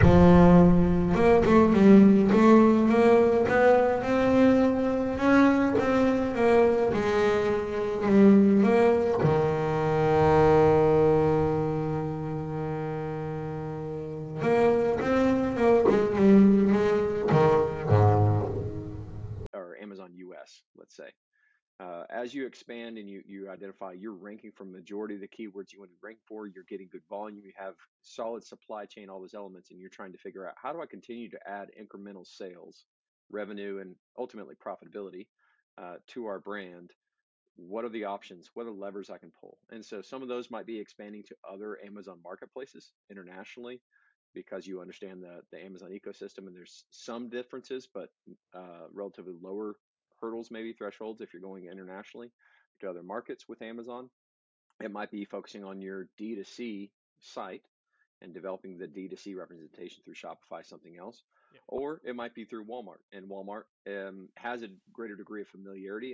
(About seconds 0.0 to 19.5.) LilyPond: \new Staff \with { instrumentName = "double bass" } { \time 4/4 \tempo 4 = 104 f2 ais8 a8 g4 | a4 ais4 b4 c'4~ | c'4 cis'4 c'4 ais4 | gis2 g4 ais4 |
dis1~ | dis1~ | dis4 ais4 c'4 ais8 gis8 | g4 gis4 dis4 gis,4 | }